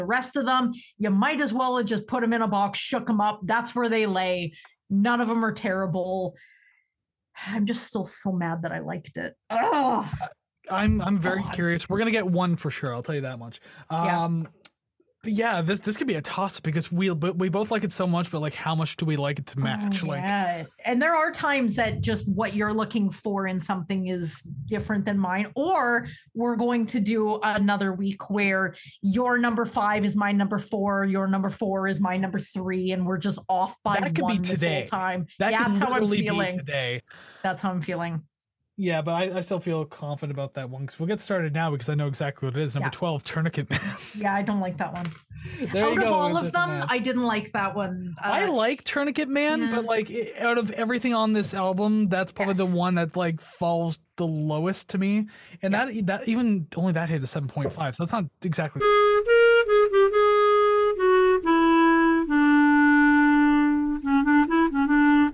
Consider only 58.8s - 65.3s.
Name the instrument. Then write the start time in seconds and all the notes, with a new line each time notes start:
clarinet
58.80 G#4
59.25 A#4
59.66 G#4
59.90 G4
60.10 G#4
60.95 F#4
61.43 E4
62.26 D4
64.02 C#4
64.23 D4
64.47 E4
64.70 C#4
64.86 D4